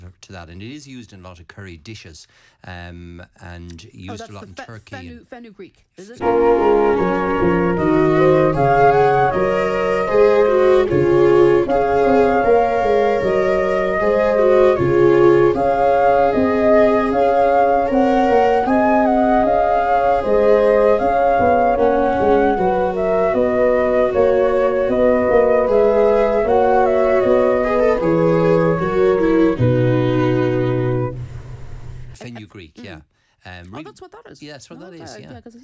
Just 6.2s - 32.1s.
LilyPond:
<<
  \new Staff \with { instrumentName = "flute" } { \time 4/4 \tempo 4 = 77 ais'4 cis''4 dis''4 f''8 fis''8 | dis''2 cis''4 f''4~ | f''4 dis''2 cis''4 | f''4 dis''4 f''4 fis''4 |
gis''8 fis''8 f''4 dis''4 f''4 | fis''4. e''8 dis''4 cis''4 | dis''4 e''4 fis''8 e''8 dis''4 | cis''2 b'2 | }
  \new Staff \with { instrumentName = "horn" } { \time 4/4 f'4 ais'4. c''8 cis''4~ | cis''4 c''4 gis'4 cis''4~ | cis''2 c''4 gis'4 | cis''4 dis''4 cis''2 |
dis''4. cis''8 c''4 cis''4~ | cis''4 b'8 ais'8 b'4 cis''4 | b'2 cis''4. b'8~ | b'4 ais'4 fis'2 | }
  \new Staff \with { instrumentName = "viola" } { \time 4/4 cis'2 fis'4 gis'4 | ais'4 gis'8 fis'8 f'4 gis'4 | ais'2 gis'8 fis'8 f'4 | gis'2. ais'4 |
gis'1 | cis'4 fis'2.~ | fis'4 gis'4 fis'4. gis'16 a'16 | gis'4 fis'8 e'8 dis'2 | }
  \new Staff \with { instrumentName = "tuba" } { \time 4/4 ais8 gis8 fis8 f8 dis4 cis4 | fis4 gis4 cis4 cis'8 c'8 | ais8 gis8 fis4 gis4 cis4 | cis'4 c'4 cis'4 c'8 ais8 |
c'4 cis'4 gis4 cis'8 b8 | ais8 gis8 fis4 b4 ais4 | b8 ais8 gis4 ais4 b4 | e4 fis4 b,2 | }
>>